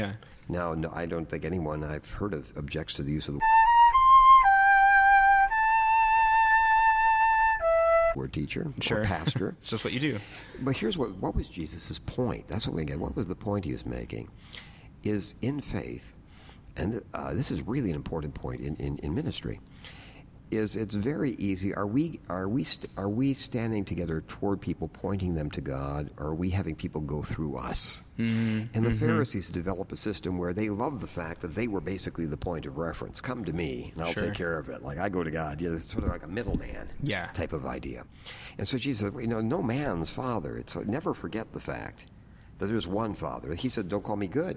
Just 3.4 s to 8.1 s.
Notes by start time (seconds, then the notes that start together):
3.40 A5
3.65 A#5
3.92 C6
4.43 G5
5.49 A5
7.60 E5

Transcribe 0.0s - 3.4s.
Yeah, Now, no, I don't think anyone I've heard of objects to the use of the